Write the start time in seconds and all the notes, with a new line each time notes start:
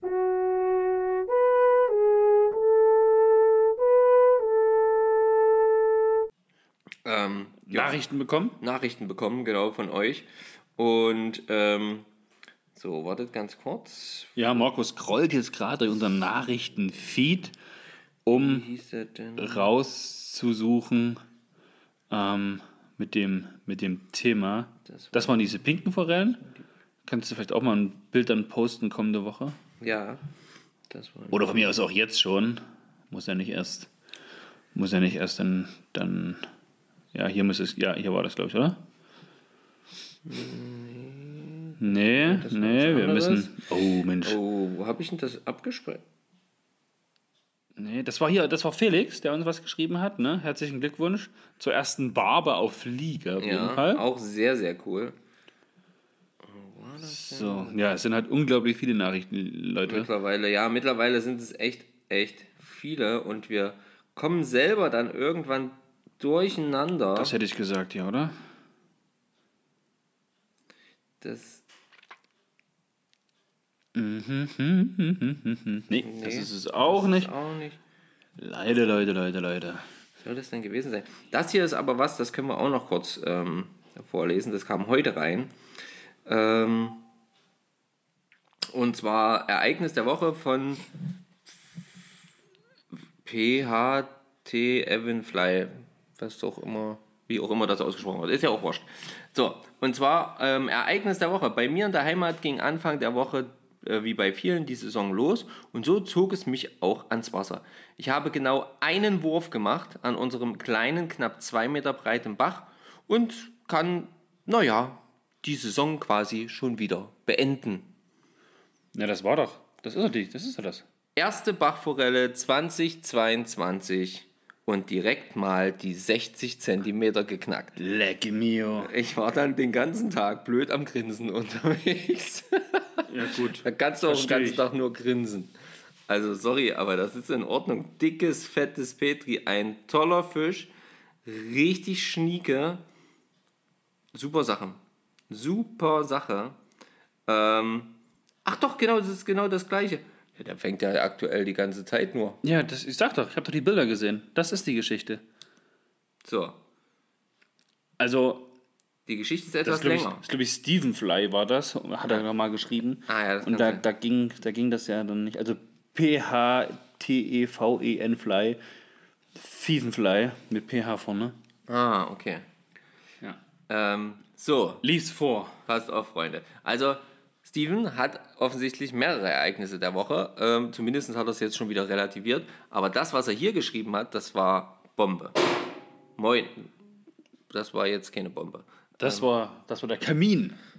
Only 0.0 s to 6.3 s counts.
0.03 F#4
1.28 B4
1.88 G#4
2.52 A4
3.78 B4
4.39 A4